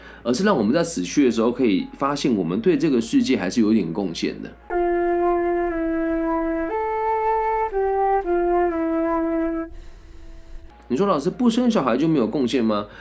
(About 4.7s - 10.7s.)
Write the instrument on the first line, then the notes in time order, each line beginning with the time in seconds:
flute
4.70 F4
5.70 E4
6.70 A4
7.72 G4
8.24 F4
8.70 E4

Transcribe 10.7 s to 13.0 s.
你说老师不生小孩就没有贡献吗？